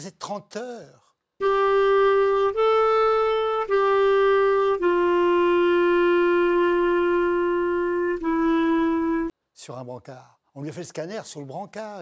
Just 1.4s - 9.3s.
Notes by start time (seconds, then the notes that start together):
1.41 G4
2.53 A4
3.68 G4
4.79 F4
8.20 E4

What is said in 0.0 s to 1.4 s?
resté 30 heures